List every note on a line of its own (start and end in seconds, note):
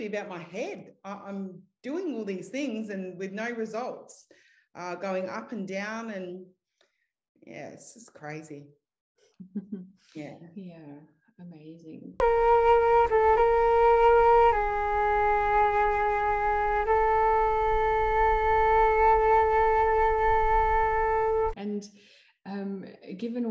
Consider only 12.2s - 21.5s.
12.20 13.07 A#4
13.10 13.36 A4
13.36 14.52 A#4
14.52 16.85 G#4
16.85 21.51 A4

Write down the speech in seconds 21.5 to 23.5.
And um, given